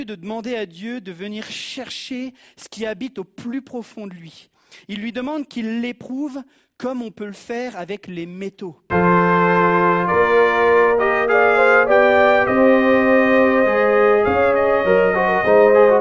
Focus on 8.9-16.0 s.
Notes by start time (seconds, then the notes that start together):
8.90 F3 F4 A4 C5
10.07 A#3 A#4 D5
10.98 G4 D#5
11.28 G#4 D5 F5
11.56 C5
11.85 B3 G4 D5 G5
12.46 C4 C5 D#5
13.65 G#3 G#4
14.24 C#4 C#5 F5
14.54 D#5
14.84 F#3 A#4
15.14 F#4 C5
15.27 A#4
15.44 G#3 D#4 C5
15.74 G#4
15.89 F#4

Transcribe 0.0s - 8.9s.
de demander à Dieu de venir chercher ce qui habite au plus profond de lui. Il lui demande qu'il l'éprouve comme on peut le faire avec les métaux.